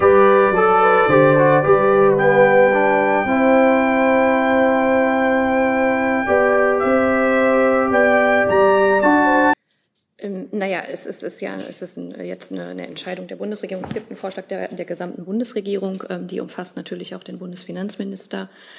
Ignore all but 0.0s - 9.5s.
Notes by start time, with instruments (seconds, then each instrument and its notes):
0.00 tuba G3, trombone G4, horn B4, trumpet D5
0.50 tuba F#3, horn A4, trombone A4
0.82 horn B4
1.08 tuba D3, trombone G4, horn C5
1.38 trombone F#4
1.62 tuba G3, trombone G4, horn B4
2.17 trombone B3, trumpet G5
2.72 trombone D4
3.24 tuba C4, trombone E4, horn C5
6.26 tuba B3, trombone G4, horn D5
6.79 tuba C4, horn C5, trumpet E5
7.90 tuba B3, horn D5, trumpet G5
8.48 tuba G3, trumpet A#5
9.01 tuba D4, trombone F#4, trumpet A5
9.25 horn C5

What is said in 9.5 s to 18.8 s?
Ähm, naja, es ist, ist ja es ist ein, jetzt eine, eine, Entscheidung der Bundesregierung. Es gibt einen Vorschlag der, der gesamten Bundesregierung, ähm, die umfasst natürlich auch den Bundesfinanzminister.